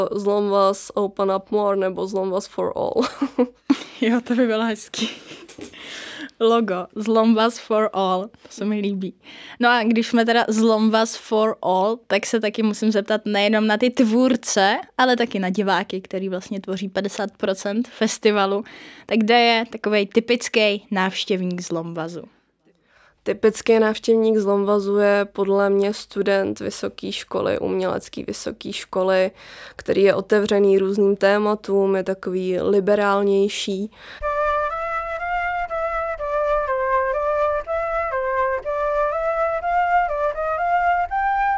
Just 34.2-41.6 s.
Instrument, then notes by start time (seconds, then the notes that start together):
flute
34.21 D5
34.70 E5
35.19 F5
35.69 E5
36.18 D5
36.67 C5
37.13 D5
37.66 E5
38.11 C5
38.64 D5
39.11 E5
39.61 F5
40.08 D5
40.34 D#5
40.57 F5
41.09 G5